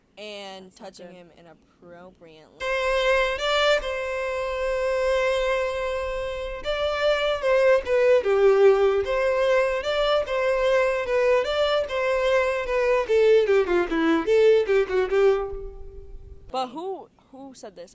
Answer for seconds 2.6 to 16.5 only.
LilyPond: \new Staff \with { instrumentName = "violin" } { \time 4/4 \tempo 4 = 149 c''2 d''4 c''4~ | c''1~ | c''2 d''2 | c''4 b'4 g'2 |
c''2 d''4 c''4~ | c''4 b'4 d''4 c''4~ | c''4 b'4 a'4 g'8 f'8 | e'4 a'4 g'8 fis'8 g'4 | }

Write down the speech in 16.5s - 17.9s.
But who who said this?